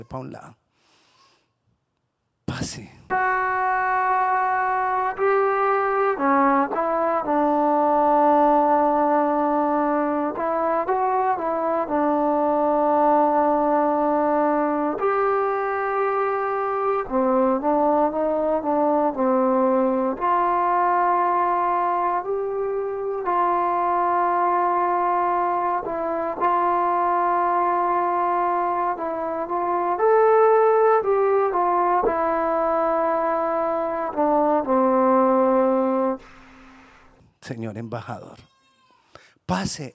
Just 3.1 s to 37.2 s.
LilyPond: \new Staff \with { instrumentName = "trombone" } { \time 4/4 \tempo 4 = 58 fis'2 g'4 cis'8 e'8 | d'2. e'8 fis'8 | e'8 d'2. g'8~ | g'4. c'8 d'8 dis'8 d'8 c'8~ |
c'8 f'2 g'4 f'8~ | f'2 e'8 f'4.~ | f'4 e'8 f'8 a'4 g'8 f'8 | e'2 d'8 c'4. | }